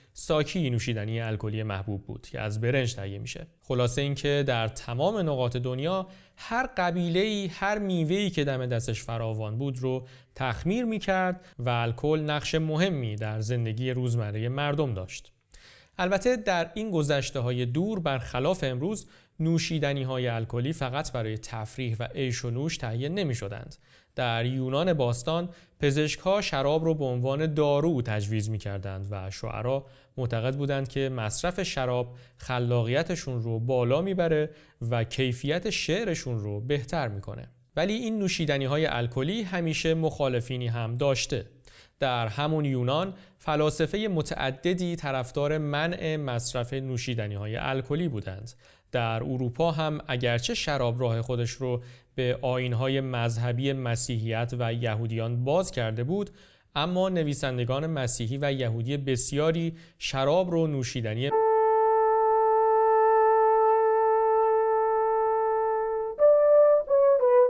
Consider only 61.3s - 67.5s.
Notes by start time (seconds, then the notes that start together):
61.30 A4
66.18 D5
66.87 C#5
67.19 B4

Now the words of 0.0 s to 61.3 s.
ساکی نوشیدنی الکلی محبوب بود که از برنج تهیه میشه. خلاصه اینکه در تمام نقاط دنیا هر قبیله ای هر میوه‌ای که دم دستش فراوان بود رو تخمیر می‌کرد و الکل نقش مهمی در زندگی روزمره مردم داشت. البته در این گذشته های دور برخلاف امروز نوشیدنی های الکلی فقط برای تفریح و عیش و نوش تهیه نمی شدند. در یونان باستان پزشک ها شراب رو به عنوان دارو تجویز می کردند و شعرا معتقد بودند که مصرف شراب خلاقیتشون رو بالا می‌بره و کیفیت شعرشون رو بهتر می‌کنه. ولی این نوشیدنی های الکلی همیشه مخالفینی هم داشته. در همون یونان فلاسفه متعددی طرفدار منع مصرف نوشیدنی های الکلی بودند. در اروپا هم اگرچه شراب راه خودش رو به آینهای مذهبی مسیحیت و یهودیان باز کرده بود اما نویسندگان مسیحی و یهودی بسیاری شراب رو نوشیدنی